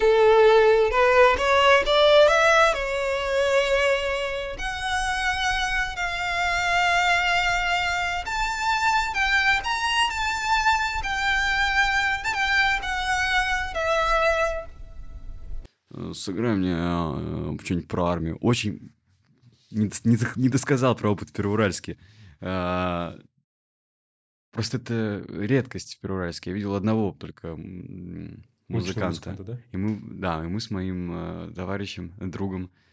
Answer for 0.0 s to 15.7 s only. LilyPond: \new Staff \with { instrumentName = "violin" } { \time 4/4 \tempo 4 = 131 a'2 b'4 cis''4 | d''4 e''4 cis''2~ | cis''2 fis''2~ | fis''4 f''2.~ |
f''2 a''2 | g''4 ais''4 a''2 | g''2~ g''8. a''16 g''4 | fis''2 e''2 | }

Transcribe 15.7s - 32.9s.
э, сыграй мне э, что-нибудь про армию. Очень не, не, не досказал про опыт в Первоуральске. А, Просто это редкость в Первоуральске. Я видел одного только музыканта. да? И мы, да, и мы с моим э, товарищем, другом,